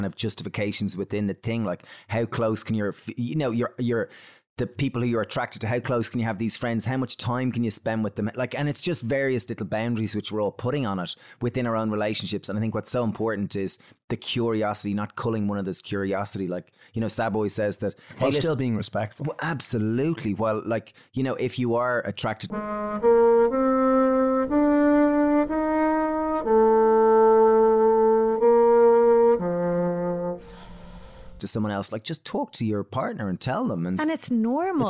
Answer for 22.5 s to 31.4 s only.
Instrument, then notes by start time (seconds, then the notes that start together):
bassoon
22.50 G#3
23.01 A#3
23.49 C4
24.49 D4
25.48 D#4
26.44 A3
28.39 A#3
29.38 F3